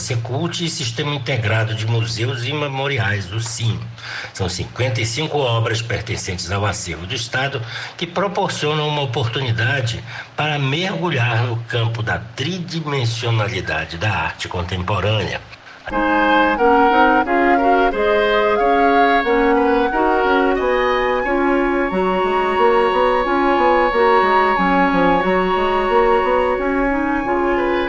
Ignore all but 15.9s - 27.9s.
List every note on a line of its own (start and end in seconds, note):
15.90 16.57 G#3
15.90 16.57 D#4
15.90 16.57 C5
15.90 16.57 G#5
16.57 16.90 A#3
16.57 16.89 C#4
16.57 17.24 A#4
16.57 17.24 F#5
16.89 17.24 C4
16.89 17.23 D#4
17.24 17.90 C#4
17.24 17.58 F4
17.24 17.57 G#4
17.24 17.92 F5
17.57 17.91 F#4
17.57 17.91 A#4
17.91 18.59 G#3
17.91 19.24 G#4
17.91 18.58 C5
17.91 18.56 D#5
18.56 19.23 C#4
18.56 19.55 C#5
18.56 19.22 F5
19.23 19.90 A#3
19.23 19.90 C#4
19.23 20.57 F#5
19.55 19.88 B4
19.92 20.24 D#4
19.92 21.25 F#4
19.92 20.55 A#4
20.24 20.57 C#4
20.55 21.24 B3
20.55 21.22 D#5
20.55 21.89 G#5
21.24 21.91 C#4
21.24 21.90 F4
21.24 27.56 C#5
21.89 22.23 F#3
21.89 23.23 F#4
21.89 23.23 A#5
22.23 22.56 G#3
22.57 22.90 A#3
22.92 23.25 B3
23.23 23.56 C#4
23.23 23.90 F4
23.23 23.91 G#5
23.56 23.90 B3
23.91 24.22 A#3
23.91 24.56 F#4
23.91 24.56 A#5
24.22 24.55 G#3
24.56 24.91 F#3
24.56 25.19 C#4
24.56 25.22 G#5
24.92 25.23 F3
25.19 25.55 F#3
25.19 26.86 F#4
25.19 26.58 A#5
25.55 25.88 G#3
25.88 26.22 A#3
26.23 26.56 B3
26.59 27.24 C#4
26.59 27.89 G#5
26.90 27.23 D#4
27.24 27.89 C#3
27.24 27.89 F4
27.56 27.89 B4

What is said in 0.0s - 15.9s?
Secult e Sistema Integrado de Museus e Memoriais, o SIM. São 55 obras pertencentes ao acervo do Estado que proporcionam uma oportunidade para mergulhar no campo da tridimensionalidade da arte contemporânea. A